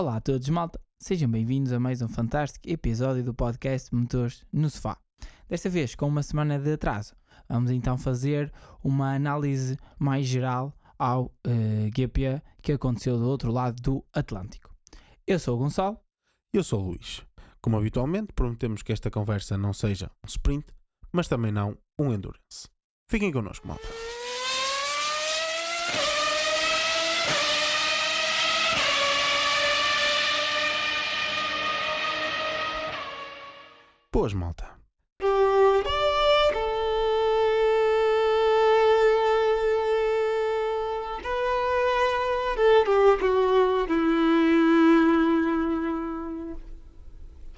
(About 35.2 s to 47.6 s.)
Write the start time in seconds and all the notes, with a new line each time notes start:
35.20 G4
35.85 D5
36.53 A4
41.23 B4
42.56 A4
42.86 G4
43.21 F#4
43.87 E4